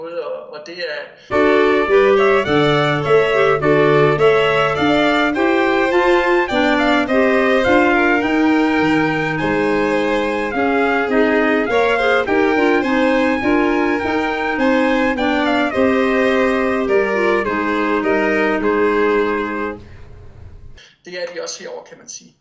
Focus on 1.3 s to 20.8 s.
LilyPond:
<<
  \new Staff \with { instrumentName = "trumpet" } { \time 4/4 \tempo 4 = 104 d''4. e''8 fis''4 e''4 | d''4 e''4 f''4 g''4 | a''4 g''8 f''8 dis''4 f''4 | g''2 gis''2 |
f''4 dis''4 f''4 g''4 | gis''2 g''4 gis''4 | g''8 f''8 dis''2 d''4 | c''4 dis''4 c''2 | }
  \new Staff \with { instrumentName = "violin" } { \time 4/4 a'4 b'8 cis''8 d''4 cis''4 | a'4 cis''4 d''4 c''4~ | c''4 d''4 c''4. ais'8~ | ais'2 c''2 |
gis'2 cis''8 c''8 ais'4 | c''4 ais'2 c''4 | d''4 c''2 ais'4 | gis'4 ais'4 gis'2 | }
  \new Staff \with { instrumentName = "clarinet" } { \time 4/4 fis'4 g'4 a'4. g'8 | fis'4 a'2 g'4 | f'4 d'4 g'4 f'4 | dis'1 |
cis'4 dis'4 ais'8 gis'8 g'8 f'8 | dis'4 f'4 dis'2 | d'4 g'2~ g'8 f'8 | dis'1 | }
  \new Staff \with { instrumentName = "tuba" } { \time 4/4 d'4 g4 d4 a4 | d4 a4 d'4 e'4 | f'4 b4 c'4 d'4 | dis'4 dis4 gis2 |
cis'4 c'4 ais4 dis'8 d'8 | c'4 d'4 dis'4 c'4 | b4 c'2 g4 | gis4 g4 gis2 | }
>>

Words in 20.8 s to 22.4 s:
det er de også herover, kan man sige.